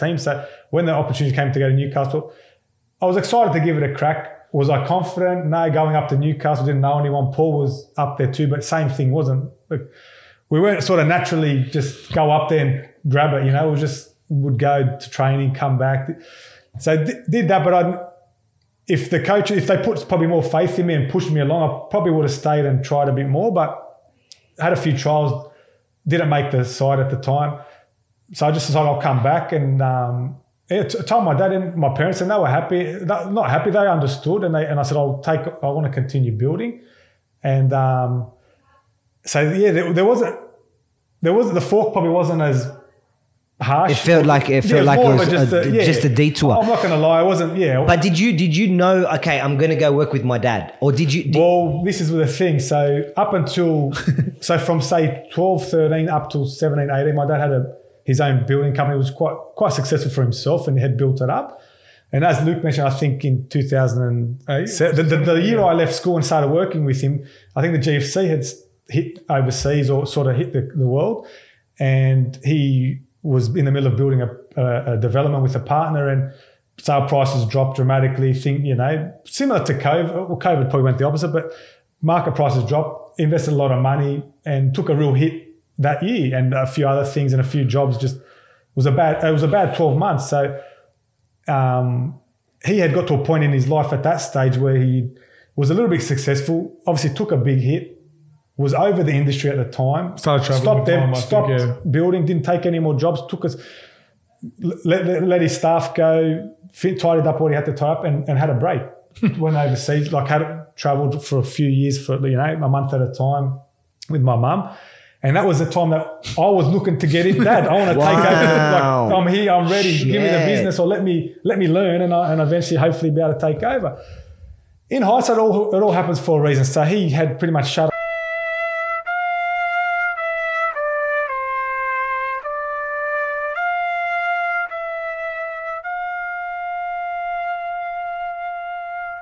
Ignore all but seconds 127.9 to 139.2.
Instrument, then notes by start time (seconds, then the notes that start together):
trumpet
127.90 E5
129.05 F5
130.16 E5
130.74 D5
131.28 C5
132.43 D5
133.55 F5
134.70 E5
135.82 F5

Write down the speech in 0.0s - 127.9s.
team. So when the opportunity came to go to Newcastle, I was excited to give it a crack. Was I confident? No, going up to Newcastle, didn't know anyone. Paul was up there too, but same thing wasn't. We weren't sort of naturally just go up there and grab it, you know, we just would go to training, come back. So d- did that, but I, if the coach, if they put probably more faith in me and pushed me along, I probably would have stayed and tried a bit more, but had a few trials, didn't make the side at the time. So I just decided I'll come back and um, yeah, told my dad and my parents, and they were happy. Not happy, they understood, and they and I said I'll take. I want to continue building, and um, so yeah, there, there wasn't. There was the fork probably wasn't as harsh. It felt like- it Yeah, felt like it of was a- just a detour. I'm not going to lie, I wasn't. Yeah, But did you did you know? Okay, I'm going to go work with my dad, or did you? Did, Well, this is the thing. So up until, so from say 12, 13 up till 17, 18, my dad had a, his own building company. It was quite quite successful for himself and had built it up. And as Luke mentioned, I think in 2007, the, the, the year I left school and started working with him, I think the GFC had hit overseas or sort of hit the, the world. And he was in the middle of building a, a, a development with a partner and sale prices dropped dramatically. Think, you know, similar to COVID, well, COVID probably went the opposite, but market prices dropped, invested a lot of money and took a real hit that year and a few other things and a few jobs just was a bad, it was a bad 12 months. So, um, he had got to a point in his life at that stage where he was a little bit successful. Obviously, took a big hit. Was over the industry at the time. Started traveling Stopped, with time, I think, yeah. building. Didn't take any more jobs. Took us. Let, let, let his staff go. Fit, tidied up what he had to tie up, and, and had a break. Went overseas. Like had travelled for a few years for you know a month at a time with my mum. And that was the time that I was looking to get in. Dad, I want to take Wow. over. Like, I'm here. I'm ready. Give me the business, or let me let me learn, and I, and eventually, hopefully, be able to take over. In hindsight, it all, it all happens for a reason. So he had pretty much shut